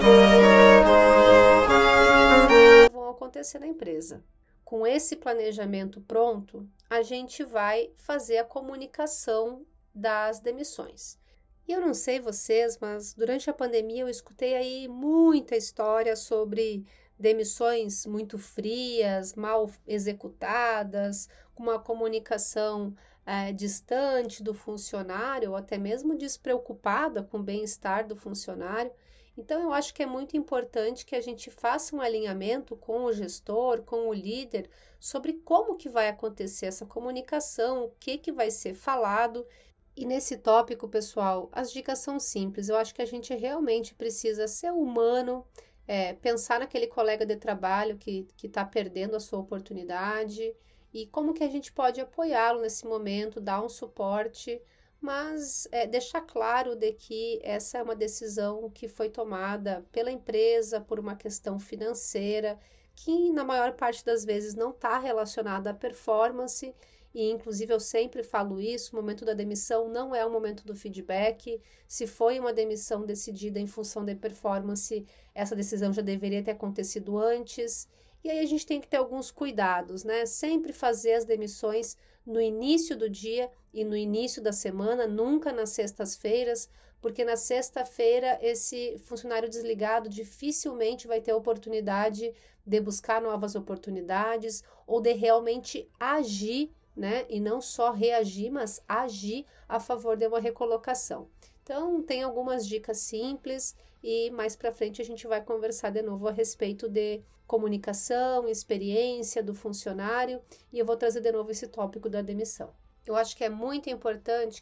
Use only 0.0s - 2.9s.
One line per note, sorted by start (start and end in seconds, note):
0.00 0.83 G3
0.00 0.41 A#3
0.00 0.83 A#4
0.00 0.41 D#5
0.41 1.64 D#4
0.41 0.83 C#5
0.83 1.24 G#3
0.83 2.47 G#4
0.83 1.68 C5
1.24 1.65 G#2
1.67 2.05 C#3
1.67 2.88 C#4
1.67 2.48 F5
2.05 2.26 C#4
2.29 2.48 C4
2.48 2.88 A#3
2.48 2.88 A#4
2.48 2.88 G5